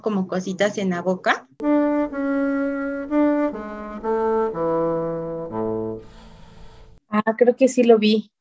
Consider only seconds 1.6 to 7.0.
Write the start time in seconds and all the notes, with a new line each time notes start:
1.60 D4
2.11 C#4
3.09 D4
3.52 G#3
4.02 A3
4.53 E3
5.49 A2